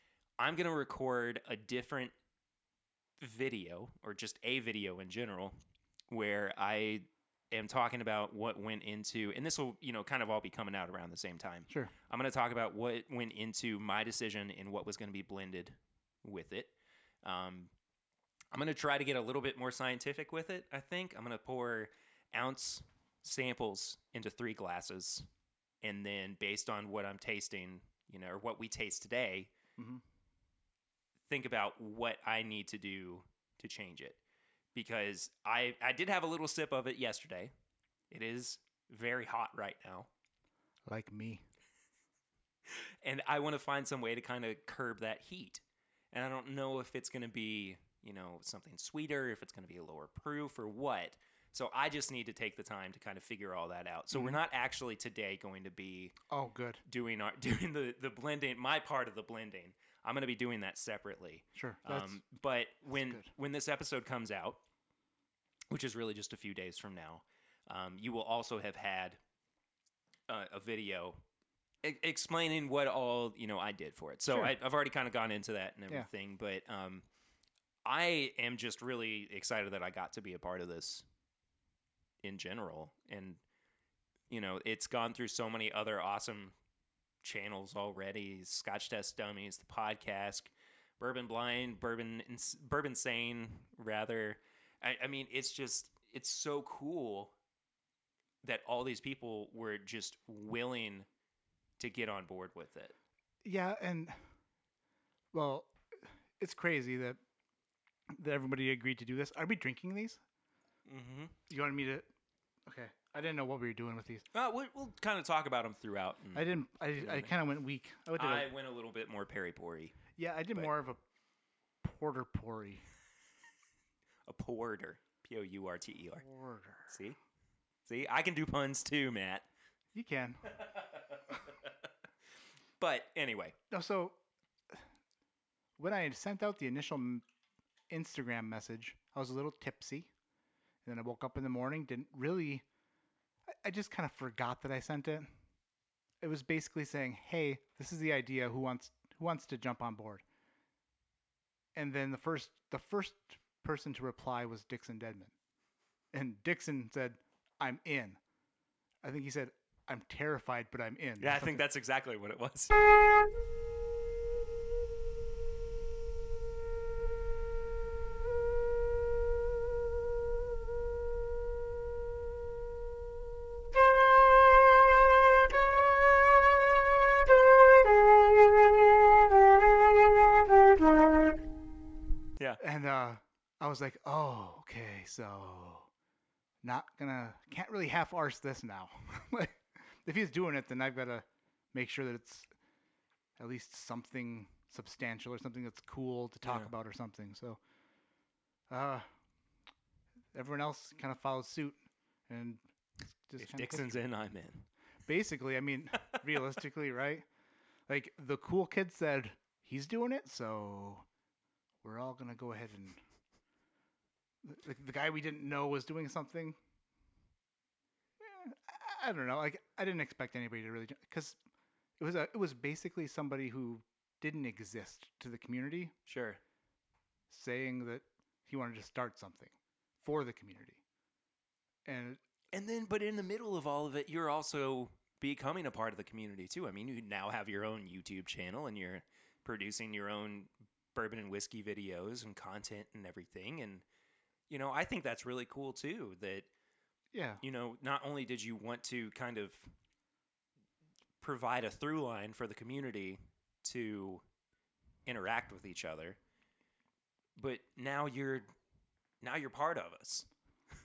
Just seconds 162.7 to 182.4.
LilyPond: \new Staff \with { instrumentName = "flute" } { \time 4/4 \tempo 4 = 103 gis'4 ais'2.~ | ais'1~ | ais'1~ | ais'1~ |
ais'2. c''4~ | c''2 cis''2~ | cis''4 c''4 gis'2~ | gis'8 g'8 gis'4. g'8 dis'4 | }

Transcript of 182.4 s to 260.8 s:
Yeah, And uh, I was like, oh, okay, so not gonna, can't really half arse this now. like, if he's doing it, then I've got to make sure that it's at least something substantial or something that's cool to talk Yeah. about or something. So, uh, everyone else kind of followed suit and just if Dixon's in, I'm in. basically, I mean, realistically, right? Like the cool kid said he's doing it, so we're all gonna go ahead and the, the guy we didn't know was doing something. I, I don't know. Like I didn't expect anybody to really because it was a it was basically somebody who didn't exist to the community Sure. saying that he wanted to start something for the community, and And then, but in the middle of all of it, you're also becoming a part of the community too. I mean, you now have your own YouTube channel and you're producing your own bourbon and whiskey videos and content and everything. And, you know, I think that's really cool too that Yeah. you know, not only did you want to kind of provide a through line for the community to interact with each other, but now you're now you're part of us.